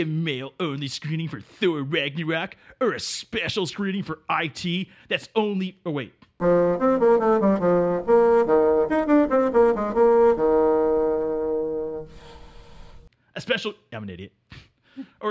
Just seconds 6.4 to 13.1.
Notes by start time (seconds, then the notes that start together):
6.40 F3
6.78 C4
6.99 A#3
7.19 A3
7.40 G3
7.59 F3
8.06 A#3
8.45 D#3
8.89 D#4
9.06 D4
9.29 C4
9.53 A#3
9.75 G#3
9.93 A#3
10.35 D#3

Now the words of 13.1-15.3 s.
A special. I'm an idiot. Or